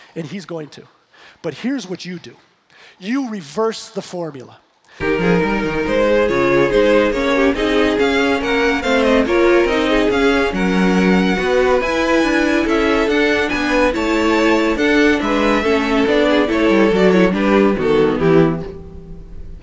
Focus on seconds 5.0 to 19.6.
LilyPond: <<
  \new Staff \with { instrumentName = "violin" } { \time 4/4 \tempo 4 = 141 ais'2 c''4 cis''4 | c''4 cis''4 dis''4 f''4 | fis''4 f''8 dis''8 cis''4 dis''4 | f''4 fis''2. |
gis''2 e''4 fis''4 | gis''4 a''2 fis''4 | e''2 d''4 cis''4 | d''8 cis''8 b'4 a'4 g'4 | }
  \new Staff \with { instrumentName = "violin" } { \time 4/4 g'8 gis'8 ais'4. gis'4.~ | gis'4. g'8 gis'2 | ais'4 c''4 ais'4. gis'8~ | gis'4 ais'2 b'4~ |
b'2 a'2 | b'4 cis''2 a'4 | b'4 a'4. gis'8 a'4~ | a'4 g'4 fis'4 e'4 | }
  \new Staff \with { instrumentName = "viola" } { \time 4/4 dis'2. f'4 | dis'4 cis'4 dis'4 cis'4~ | cis'4 c'4 f'4 dis'4 | cis'2. fis'4 |
e'2. d'4~ | d'4 e'2 d'4~ | d'4 cis'4 d'4 e'4 | fis'8 e'8 d'4 b2 | }
  \new Staff \with { instrumentName = "cello" } { \time 4/4 dis8 f8 g8 dis8 gis4 cis4 | gis4 ais4 c'4 cis'4 | ais4 a4 ais4 c'4 | cis'4 fis2 b4 |
e'4 d'4 cis'4 d'4 | b4 a2 d'4 | gis4 a4 b4 a8 g8 | fis4 g4 dis4 e4 | }
>>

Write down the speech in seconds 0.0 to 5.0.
and He's going to. But here's what you do you reverse the formula.